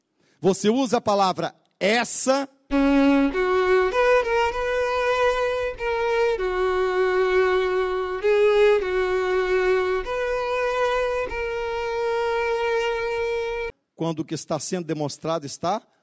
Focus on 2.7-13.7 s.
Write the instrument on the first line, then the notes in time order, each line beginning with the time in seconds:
violin
2.70 C#4
3.33 F#4
3.92 B4
4.22 A#4
4.52 B4
5.78 A#4
6.38 F#4
8.21 G#4
8.81 F#4
10.04 B4
11.29 A#4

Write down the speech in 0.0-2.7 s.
Você usa a palavra essa